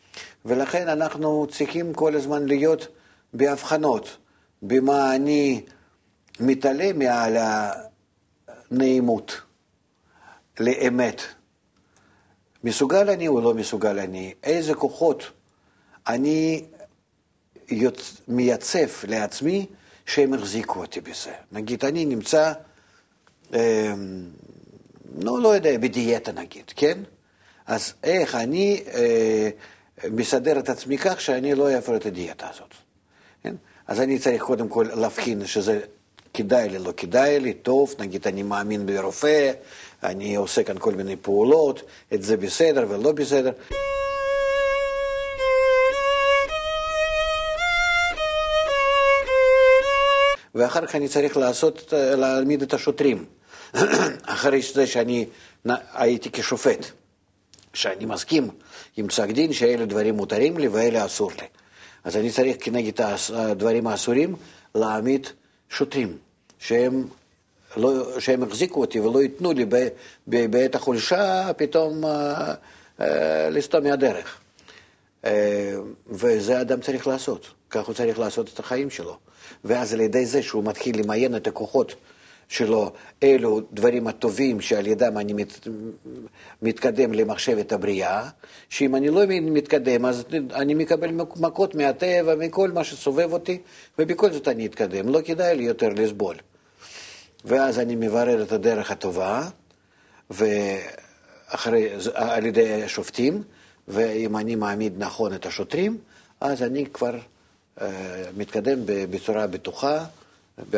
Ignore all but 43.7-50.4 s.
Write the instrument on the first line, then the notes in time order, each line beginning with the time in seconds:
violin
43.72 C#5
45.38 C5
45.92 C#5
46.48 D#5
47.57 F5
48.16 D#5
48.67 C#5
49.26 C5
49.81 C#5